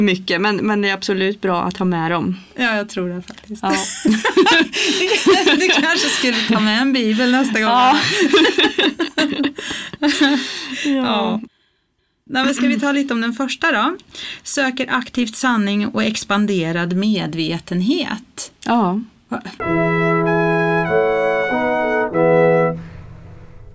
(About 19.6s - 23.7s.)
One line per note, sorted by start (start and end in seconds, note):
19.60 20.88 E3
19.60 21.47 E4
19.60 20.86 G#4
19.60 20.22 E5
20.25 20.85 G#5
20.85 21.50 A3
20.85 21.48 C#5
20.85 22.08 F#5
21.49 22.11 B3
21.49 22.12 D#4
21.49 21.79 B4
21.80 22.10 A4
22.10 22.73 E3
22.10 22.74 B3
22.10 22.72 G#4
22.10 22.75 E5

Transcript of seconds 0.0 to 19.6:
mycket men, men det är absolut bra att ha med dem. Ja, jag tror det faktiskt. Ja. du kanske skulle ta med en bibel nästa gång. Ja. Ja. Nej, men ska vi ta lite om den första då? Söker aktivt sanning och expanderad medvetenhet. Ja. Vad,